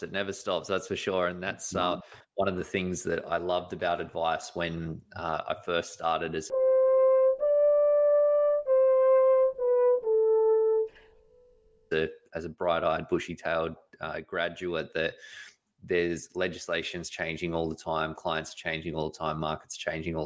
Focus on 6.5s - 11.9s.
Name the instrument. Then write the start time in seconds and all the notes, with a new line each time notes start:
horn
6.50 C5
7.39 D5
8.65 C5
9.58 B4
10.02 A4